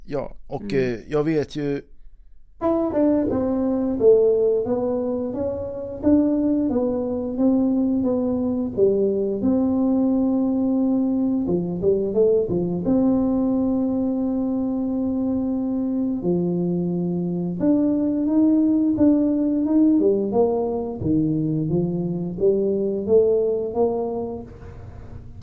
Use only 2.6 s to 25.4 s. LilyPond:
\new Staff \with { instrumentName = "tuba" } { \time 4/4 \tempo 4 = 88 e'8 d'8 c'4 a4 b4 | cis'4 d'4 b4 c'4 | b4 g4 c'2~ | c'4 f8 g8 a8 f8 c'4~ |
c'1 | f2 d'4 dis'4 | d'4 dis'8 g8 ais4 dis4 | f4 g4 a4 ais4 | }